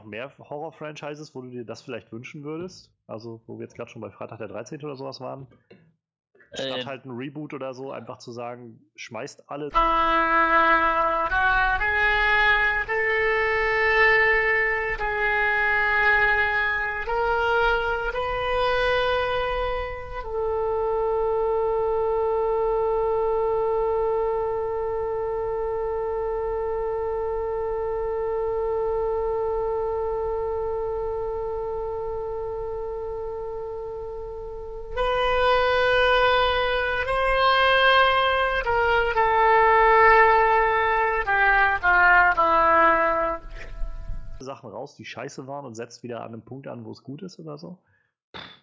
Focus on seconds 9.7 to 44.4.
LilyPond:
\new Staff \with { instrumentName = "oboe" } { \time 4/4 \tempo 4 = 57 e'4. fis'8 gis'4 a'4~ | a'4 gis'2 ais'4 | b'2 a'2~ | a'1~ |
a'1~ | a'1 | b'2 c''4. ais'8 | a'2 g'8 f'8 e'4 | }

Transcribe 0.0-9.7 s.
mehr Horror-Franchises, wo du dir das vielleicht wünschen würdest? Also, wo wir jetzt gerade schon bei Freitag der 13. oder sowas waren? Statt äh, halt ein Reboot oder so, einfach zu sagen, schmeißt alle